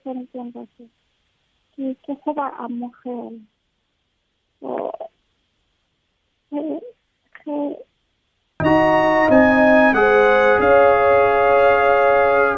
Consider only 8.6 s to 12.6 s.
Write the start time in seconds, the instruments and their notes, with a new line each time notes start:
8.60 tuba D#4, trombone F#4, horn D#5, trumpet A#5
9.28 tuba C4, trombone D#4, trumpet G#5
9.92 tuba G#3, trombone G#4, trumpet F#5
9.99 horn C5
10.59 tuba C#4, horn C#5, trumpet F5